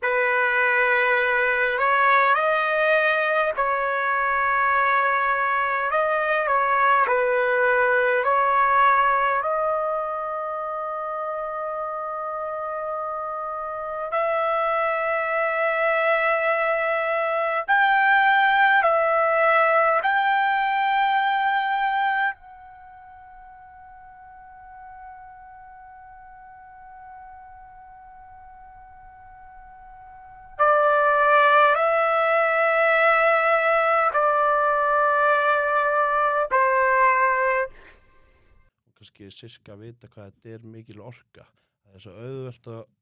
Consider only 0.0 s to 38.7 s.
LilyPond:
\new Staff \with { instrumentName = "trumpet" } { \time 4/4 \tempo 4 = 51 b'4. cis''8 dis''4 cis''4~ | cis''4 dis''8 cis''8 b'4 cis''4 | dis''1 | e''2. g''4 |
e''4 g''2 fis''4~ | fis''1~ | fis''2 d''4 e''4~ | e''4 d''2 c''4 | }